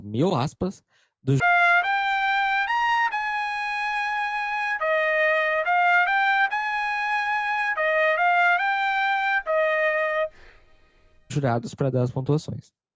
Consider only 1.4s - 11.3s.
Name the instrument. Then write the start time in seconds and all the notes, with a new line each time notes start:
trumpet
1.40 F5
1.83 G5
2.67 A#5
3.11 G#5
4.80 D#5
5.65 F5
6.06 G5
6.50 G#5
7.76 D#5
8.17 F5
8.58 G5
9.46 D#5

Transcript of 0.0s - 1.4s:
mil aspas, dos